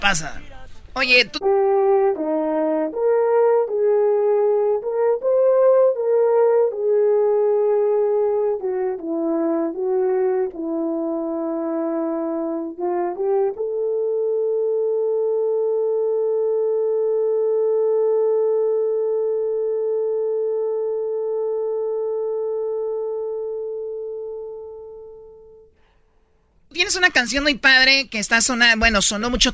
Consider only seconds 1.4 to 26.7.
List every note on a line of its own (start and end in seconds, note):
1.41 2.16 G4
2.16 2.92 D#4
2.93 3.68 A#4
3.68 4.82 G#4
4.82 5.20 A#4
5.21 5.95 C5
5.95 6.71 A#4
6.71 8.59 G#4
8.59 8.97 F#4
8.98 9.73 E4
9.73 10.49 F#4
10.53 12.77 E4
12.77 13.15 F4
13.15 13.53 G4
13.56 25.71 A4